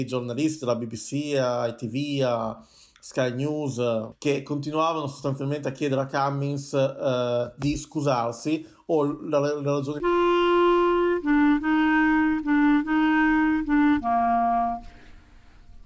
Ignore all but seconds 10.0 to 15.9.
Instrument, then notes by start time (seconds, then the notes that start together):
clarinet
10.00 F4
11.21 D4
11.60 D#4
12.43 D4
12.83 D#4
13.64 D4
14.00 A#3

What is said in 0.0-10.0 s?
giornalisti, la BBC, ITV, Sky News, che continuavano sostanzialmente a chiedere a Cummings eh, di scusarsi o le, le, ragioni